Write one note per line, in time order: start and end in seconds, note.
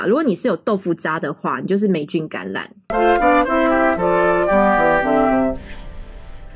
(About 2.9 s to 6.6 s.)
2.90 3.16 A3
2.90 3.19 F4
2.90 3.18 C5
2.90 3.44 F5
3.19 3.45 B3
3.19 3.45 D4
3.19 3.44 D5
3.44 3.96 C4
3.44 3.98 E4
3.44 3.69 C5
3.44 4.00 E5
3.69 3.95 G4
3.96 4.48 F3
3.96 4.49 F4
3.96 4.46 A4
3.96 5.03 D5
4.46 4.76 G3
4.46 4.99 B3
4.46 5.50 G4
4.76 5.02 E3
4.99 5.28 D3
4.99 5.52 C4
4.99 5.55 E5
5.28 5.55 C3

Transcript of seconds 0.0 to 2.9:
如果你是有豆腐渣的话，你就是霉菌感染，